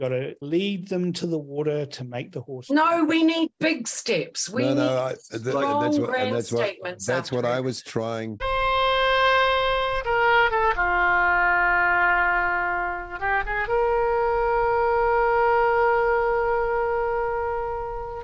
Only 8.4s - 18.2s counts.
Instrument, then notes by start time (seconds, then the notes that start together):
oboe
8.40 C5
10.04 A#4
10.50 A4
10.76 F4
13.19 G4
13.46 G#4
13.67 A#4